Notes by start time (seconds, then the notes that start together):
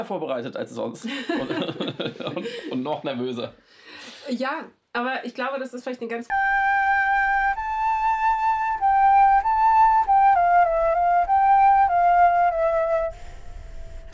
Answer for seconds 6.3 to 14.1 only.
6.30 G5
7.55 A5
8.79 G5
9.43 A5
10.06 G5
10.35 F5
10.64 E5
10.94 F5
11.26 G5
11.88 F5
12.50 E5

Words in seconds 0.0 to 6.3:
vorbereitet als sonst und, und, und, noch nervöser. Ja, aber ich glaube, das ist vielleicht eine ganz